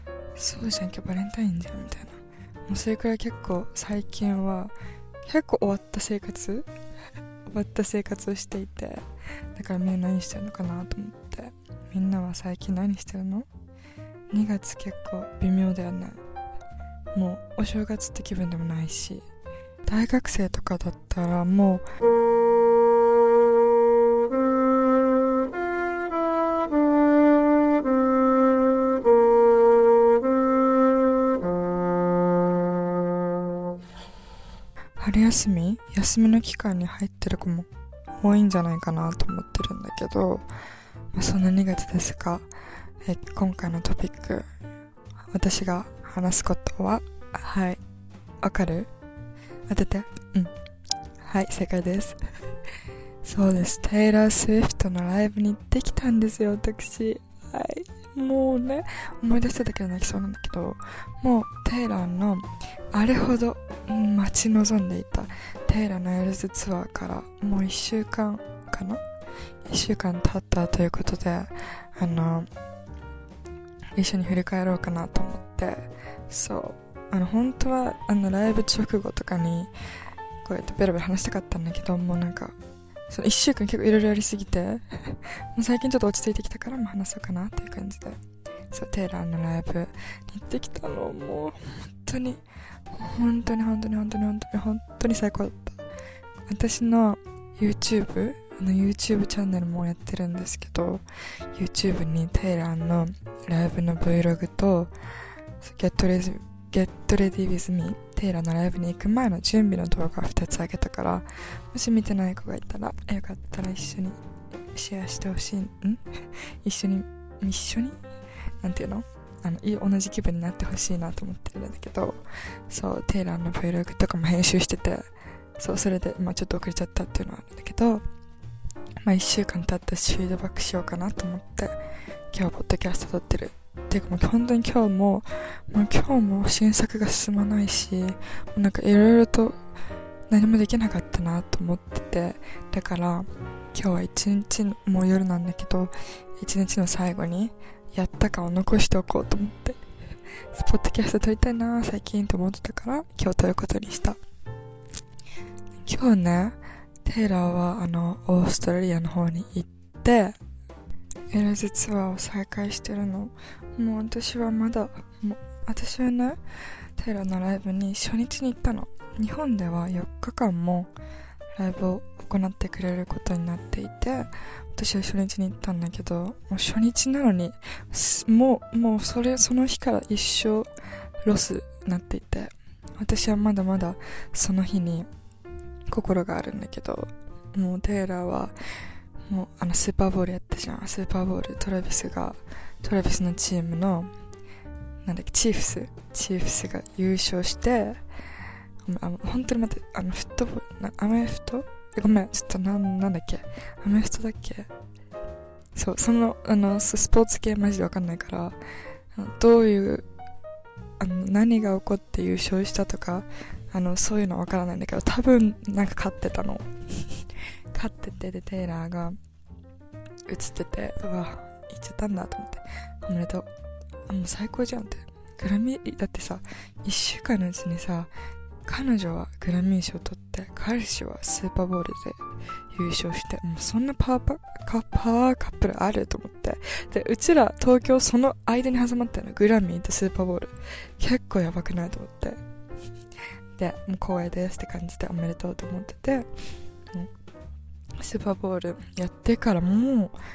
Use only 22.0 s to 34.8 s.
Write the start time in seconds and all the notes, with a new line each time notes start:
22.00 A#3
24.29 C4
25.51 F4
26.10 E4
26.69 D4
27.82 C4
29.03 A#3
30.20 C4
31.41 F3